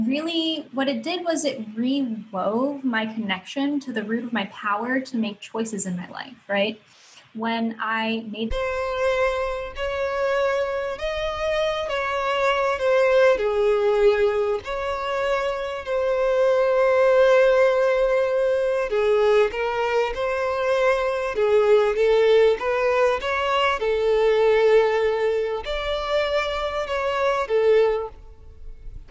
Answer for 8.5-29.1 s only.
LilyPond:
\new Staff \with { instrumentName = "violin" } { \time 4/4 \tempo 4 = 98 c''2 cis''2 | dis''4. cis''4. c''4 | gis'2 cis''2 | c''1~ |
c''4 gis'4 ais'4 c''4~ | c''4 gis'4 a'4 b'4 | cis''4 a'2. | d''2 cis''4 a'4 | }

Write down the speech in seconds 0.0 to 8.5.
really what it did was it rewove my connection to the root of my power to make choices in my life right? When i made